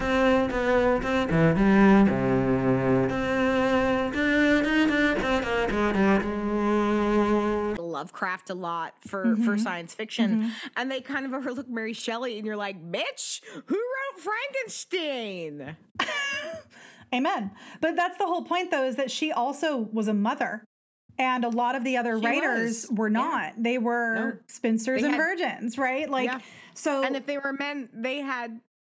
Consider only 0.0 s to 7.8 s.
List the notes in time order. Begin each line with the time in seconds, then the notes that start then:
0.00 C4
0.50 B3
1.02 C4
1.30 E3
1.55 G3
2.09 C3
3.09 C4
4.14 D4
4.64 D#4
4.89 D4
5.22 C4
5.42 A#3
5.70 G#3
5.94 G3
6.20 G#3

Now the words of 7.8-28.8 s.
Lovecraft a lot for Mm-hmm. for science fiction, and they kind of overlook Mary Shelley, and you're like, bitch, who wrote Frankenstein? Amen. But that's the whole point, though, is that she also was a mother. And a lot of the other She writers was. were not. They were No. spinsters They and had- virgins, right? Like, Yeah. so, And if they were men, they had